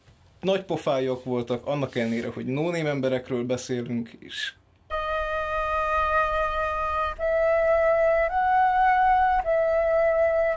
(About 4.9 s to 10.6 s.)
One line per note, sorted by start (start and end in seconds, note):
4.90 7.15 D#5
7.18 8.29 E5
8.29 9.42 F#5
9.44 10.56 E5